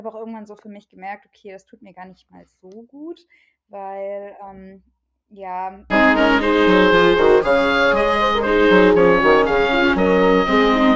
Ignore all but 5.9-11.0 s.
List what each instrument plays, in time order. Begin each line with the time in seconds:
5.90 bassoon G#3, viola C4, horn D#4, oboe G#4
6.15 viola C#4, oboe A#4
6.40 viola D#4, horn G#4, oboe C5
6.66 bassoon F#3
6.91 bassoon F3, viola F4
7.17 bassoon D#3, viola F#4
7.42 bassoon C#3, viola G#4, horn C#5, oboe F5
7.92 bassoon G#3, oboe D#5
8.20 horn C5
8.34 horn A#4
8.41 viola D#4, horn G#4, oboe C5
8.69 bassoon F#3
8.94 bassoon F3, viola C#4, oboe C#5
9.19 bassoon D#3, horn F#4
9.45 bassoon C#3, horn G#4, oboe F5
9.71 horn F4
9.94 bassoon F#3, horn A#4, oboe D#5
10.46 bassoon G#3, viola C4, horn G#4
10.72 horn D#4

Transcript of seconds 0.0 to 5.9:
habe auch irgendwann so für mich gemerkt, okay, das tut mir gar nicht mal so gut, weil ähm, ja,